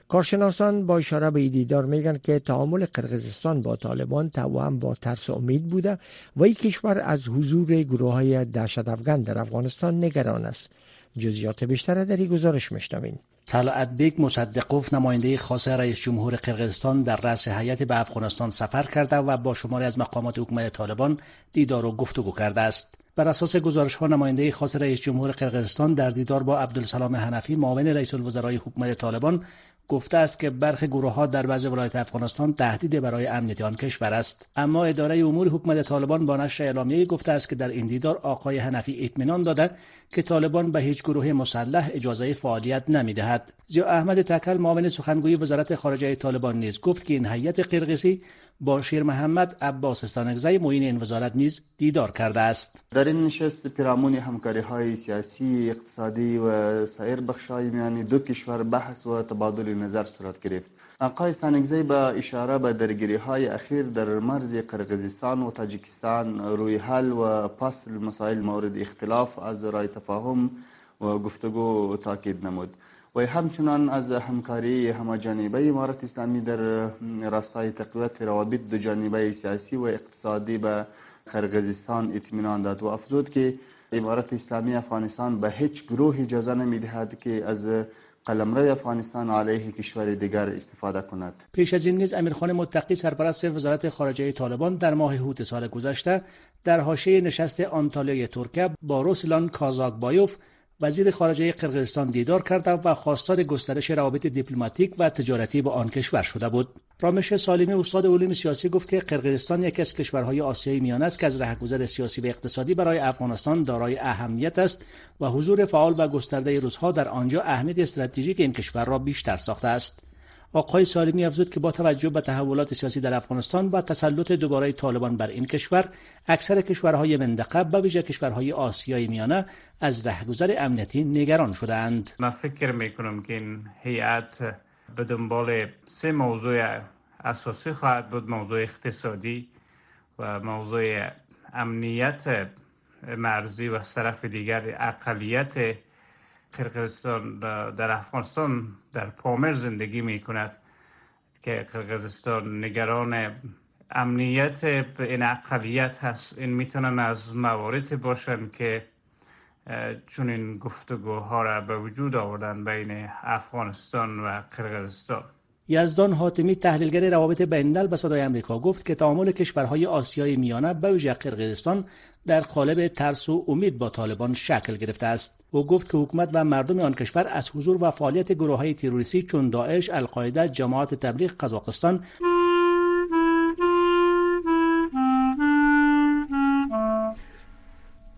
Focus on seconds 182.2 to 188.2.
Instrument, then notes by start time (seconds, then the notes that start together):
clarinet
182.20 F4
183.08 E4
183.57 F4
184.42 E4
184.91 C4
185.35 D4
186.28 C#4
186.68 A3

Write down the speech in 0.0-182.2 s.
کارشناسان با اشاره به دیدار میگن که تعامل قرقیزستان با طالبان توام با ترس و امید بوده و این کشور از حضور گروه های دهشت افغان در افغانستان نگران است. جزیات بیشتر در این گزارش میشنوین. طلعت بیگ مصدقوف نماینده خاص رئیس جمهور قرقیزستان در رأس هیئت به افغانستان سفر کرده و با شماری از مقامات حکومت طالبان دیدار و گفتگو کرده است بر اساس گزارش ها نماینده خاص رئیس جمهور قرقیزستان در دیدار با عبدالسلام حنفی معاون رئیس الوزرای حکومت طالبان گفته است که برخی گروه ها در بعض ولایت افغانستان تهدید برای امنیت آن کشور است. اما اداره امور حکومت طالبان با نشر اعلامیه گفته است که در این دیدار آقای حنفی اطمینان داده که طالبان به هیچ گروه مسلح اجازه فعالیت نمی‌دهد. زیا احمد تکل معاون سخنگوی وزارت خارجه طالبان نیز گفت که این هیئت قرقیزی با شیر محمد عباس استانگزی معین این وزارت نیز دیدار کرده است. در این نشست پیرامون همکاری های سیاسی اقتصادی و سایر بخشای میان دو کشور بحث و تبادل نظر صورت گرفت. آقای استانگزی با اشاره به درگیری های اخیر در مرز قرقیزستان و تاجیکستان روی حل و پاس مسائل مورد اختلاف از رای تفاهم و گفتگو تاکید نمود. و همچنان از همکاری هماجانبه امارت اسلامی در راستای تقویت روابط دو جانبه سیاسی و اقتصادی به قرقیزستان اطمینان داد و افزود که امارت اسلامی افغانستان به هیچ گروه اجازه نمی‌دهد که از قلمرو افغانستان علیه کشور دیگر استفاده کند. پیش از این نیز امیرخان متقی سرپرست وزارت خارجه طالبان در ماه هوت سال گذشته در حاشیه نشست آنتالیای ترکیه با روسلان کازاکبایوف وزیر خارجه قرقیزستان دیدار کرد و خواستار گسترش روابط دیپلماتیک و تجارتی با آن کشور شده بود. رامش سالمی استاد علوم سیاسی گفت که قرقیزستان یکی از کشورهای آسیای میانه است که از رهگذر سیاسی و اقتصادی برای افغانستان دارای اهمیت است و حضور فعال و گسترده روزها در آنجا اهمیت استراتژیک این کشور را بیشتر ساخته است. آقای سالمی افزود که با توجه به تحولات سیاسی در افغانستان و تسلط دوباره طالبان بر این کشور اکثر کشورهای منطقه به ویژه کشورهای آسیای میانه از رهگذر امنیتی نگران شدهاند. من فکر می‌کنم که این هیئت به دنبال سه موضوع اساسی خواهد بود. موضوع اقتصادی و موضوع امنیت مرزی و از طرف دیگر اقلیت قرقیزستان در افغانستان در پامر زندگی می کند که قرقیزستان نگران امنیت این اقلیت هست. این می‌تونن از مواردی باشن که چون این گفتگوها را به وجود آوردن بین افغانستان و قرقیزستان یزدان حاتمی تحلیلگر روابط بین به صدای آمریکا گفت که تعامل کشورهای آسیای میانه به ویژه قرقیزستان در قالب ترس و امید با طالبان شکل گرفته است او گفت که حکومت و مردم آن کشور از حضور و فعالیت گروه های تروریستی چون داعش، القاعده، جماعت تبلیغ قزاقستان،